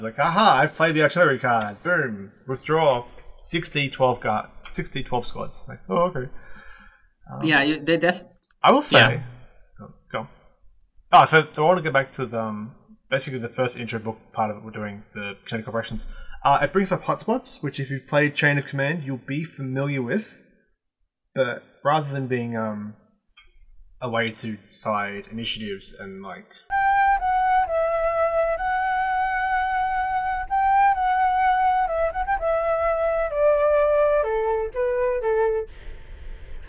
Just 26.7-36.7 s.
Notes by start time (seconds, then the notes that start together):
26.70 G5
27.19 F#5
27.66 E5
28.57 F#5
30.49 G5
30.94 F#5
31.87 E5
32.12 F#5
32.26 G5
32.39 E5
33.30 D5
34.23 A4
34.74 B4
35.21 A4